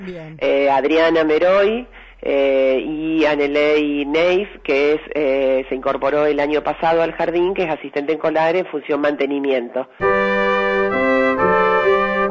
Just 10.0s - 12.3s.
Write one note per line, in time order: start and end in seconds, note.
10.00 10.91 G3
10.00 11.37 G4
10.00 10.92 B4
10.00 10.90 D5
10.90 11.38 C4
10.90 12.30 C5
10.90 11.36 E5
11.37 11.83 F#3
11.37 11.83 A4
11.37 12.30 D5
11.83 12.29 G3
11.83 12.30 G4